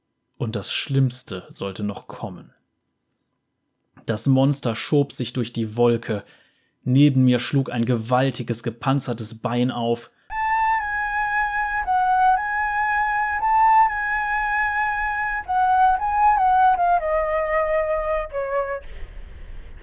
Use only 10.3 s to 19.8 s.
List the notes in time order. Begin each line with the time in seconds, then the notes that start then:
10.30 A5
10.80 G#5
11.84 F#5
12.36 G#5
13.40 A5
13.88 G#5
15.45 F#5
15.98 G#5
16.37 F#5
16.76 F5
16.99 D#5
18.31 C#5